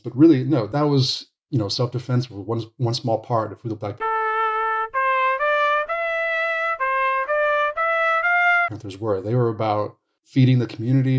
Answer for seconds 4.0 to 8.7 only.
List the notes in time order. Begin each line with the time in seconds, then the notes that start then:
4.00 A4
4.93 C5
5.38 D5
5.88 E5
6.79 C5
7.27 D5
7.75 E5
8.22 F5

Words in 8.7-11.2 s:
Panthers were. They were about feeding the community,